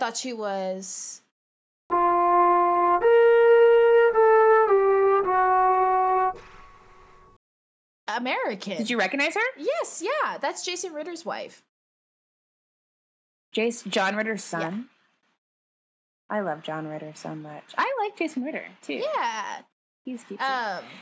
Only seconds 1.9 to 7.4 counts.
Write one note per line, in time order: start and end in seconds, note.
1.90 3.01 F4
3.01 4.12 A#4
4.13 4.67 A4
4.67 5.23 G4
5.23 6.34 F#4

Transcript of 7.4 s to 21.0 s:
American. Did you recognize her? Yes, yeah, that's Jason Ritter's wife. Jace John Ritter's son. I love John Ritter so much. I like Jason Ritter too. Yeah. he's cute. Um.